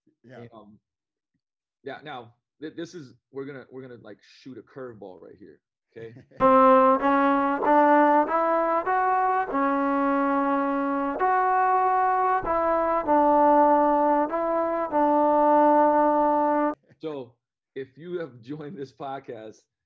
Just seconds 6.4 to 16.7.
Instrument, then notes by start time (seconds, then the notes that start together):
trombone
6.40 C4
6.99 C#4
7.65 D4
8.27 E4
8.85 F#4
9.50 C#4
11.19 F#4
12.45 E4
13.05 D4
14.29 E4
14.90 D4